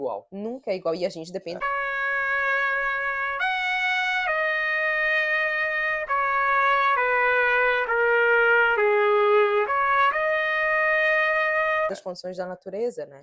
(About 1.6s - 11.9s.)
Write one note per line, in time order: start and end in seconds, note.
1.60 3.39 C#5
3.39 4.27 F#5
4.27 6.06 D#5
6.08 6.96 C#5
6.96 7.85 B4
7.87 8.76 A#4
8.76 9.66 G#4
9.66 10.11 C#5
10.12 11.89 D#5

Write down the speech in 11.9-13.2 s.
das condições da natureza, né?